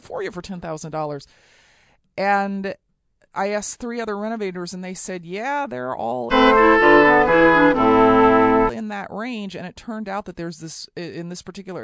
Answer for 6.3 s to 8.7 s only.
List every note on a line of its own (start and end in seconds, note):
6.30 6.78 A3
6.30 6.55 C4
6.30 6.53 B4
6.30 6.78 C5
6.55 6.79 E4
6.55 7.25 A4
6.79 7.25 D3
6.79 7.03 F4
6.79 7.74 B4
7.05 7.28 B3
7.25 7.74 E3
7.25 7.53 E4
7.25 7.74 G#4
7.53 7.73 D4
7.73 8.69 A2
7.73 8.69 C4
7.73 8.69 E4
7.73 8.69 A4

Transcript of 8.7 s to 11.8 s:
in that range. And it turned out that there's this, in this particular